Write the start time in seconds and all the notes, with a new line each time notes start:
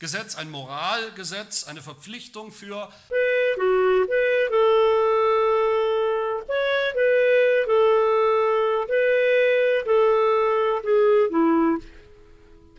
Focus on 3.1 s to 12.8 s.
3.10 B4
3.57 F#4
4.07 B4
4.49 A4
6.48 C#5
6.94 B4
7.66 A4
8.88 B4
9.85 A4
10.82 G#4
11.29 E4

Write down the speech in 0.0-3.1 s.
Gesetz, ein Moralgesetz, eine Verpflichtung für